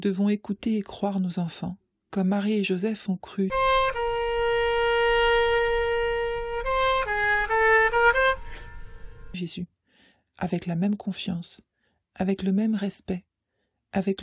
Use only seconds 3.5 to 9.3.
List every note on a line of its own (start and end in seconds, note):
3.50 3.92 C5
3.94 6.64 A#4
6.64 7.06 C5
7.06 7.48 G#4
7.48 7.90 A4
7.92 8.13 A#4
8.13 8.34 C5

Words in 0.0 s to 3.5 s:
devons écouter et croire nos enfants, comme Marie et Joseph ont cru